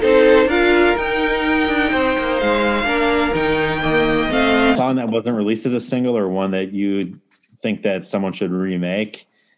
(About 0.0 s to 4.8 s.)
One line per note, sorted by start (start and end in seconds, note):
0.00 0.45 C4
0.00 0.48 D#4
0.00 0.47 A4
0.00 0.49 C5
0.45 0.93 D4
0.45 0.96 F4
0.45 1.89 A#4
0.45 0.97 F5
0.96 2.84 D#4
0.96 1.67 D#4
0.96 2.39 G5
1.67 1.91 D4
1.90 2.16 C4
1.90 2.86 C5
2.18 2.41 A#3
2.39 2.83 G#3
2.39 3.34 F5
2.83 3.31 A#3
2.83 3.32 D4
2.83 3.82 A#4
3.33 4.29 D#3
3.33 3.80 D#4
3.33 4.31 G5
3.80 4.28 A#3
3.80 4.75 D#5
4.29 4.75 A3
4.29 4.75 C4
4.29 4.75 F5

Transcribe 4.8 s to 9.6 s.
song that wasn't released as a single or one that you think that someone should remake.